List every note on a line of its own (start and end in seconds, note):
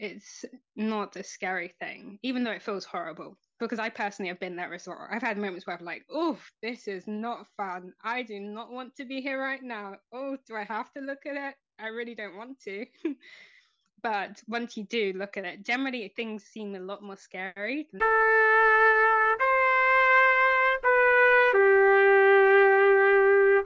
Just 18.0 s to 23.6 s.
18.00 19.39 A4
19.39 20.80 C5
20.83 21.53 B4
21.53 23.65 G4